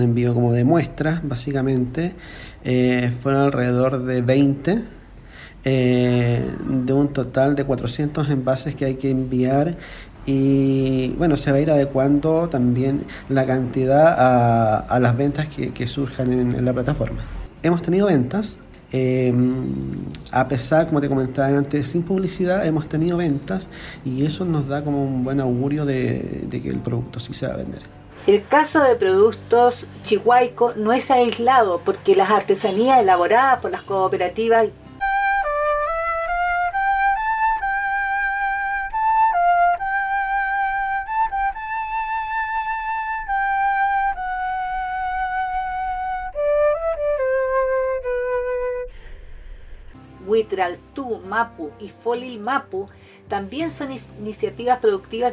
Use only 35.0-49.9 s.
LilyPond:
\new Staff \with { instrumentName = "flute" } { \time 4/4 \tempo 4 = 138 g''4 d''4 e''4 f''4 | g''4 a''4 g''2~ | g''4 a''4 f''4 g''4~ | g''2 a''8 g''8 a''4~ |
a''2. g''4~ | g''4 fis''2.~ | fis''2 d''4 e''8 d''8 | c''2 b'2 | }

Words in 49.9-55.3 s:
Huitraltú, Mapu y Folil Mapu también son iniciativas productivas